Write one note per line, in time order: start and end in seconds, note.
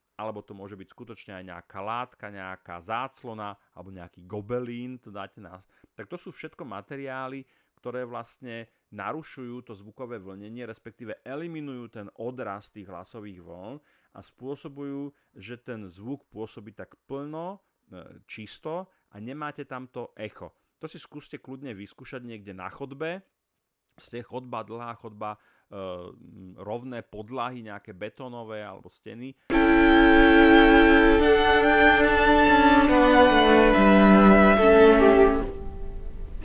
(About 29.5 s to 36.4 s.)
29.50 31.19 C#4
29.50 31.19 E4
29.50 32.87 A4
29.50 31.21 G5
31.19 34.57 D4
31.19 32.46 D4
31.19 31.63 F#5
31.63 32.03 G5
32.03 32.87 A5
32.48 32.88 C#4
32.87 33.30 B3
32.87 34.57 B4
32.87 33.73 F#5
33.30 33.72 A3
33.73 34.56 G3
33.73 35.42 E5
34.56 35.41 A3
34.56 35.44 C#4
34.56 34.99 A4
34.99 35.41 G4